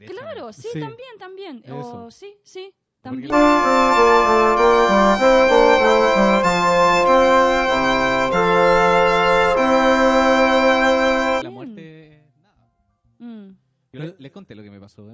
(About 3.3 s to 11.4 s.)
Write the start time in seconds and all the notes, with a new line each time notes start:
3.30 D4 F4 D5 A5
3.63 C4
3.95 A#3
4.23 A3
4.56 A#3 G5
4.88 G3
5.17 C4 E4 C5
5.48 A#3 D4
5.77 A3
5.84 E4
6.15 G3
6.42 F3 F4 A5
7.06 C4 G5
7.68 C3 E4
8.31 F3 A4 F5
9.55 C4 E4 G5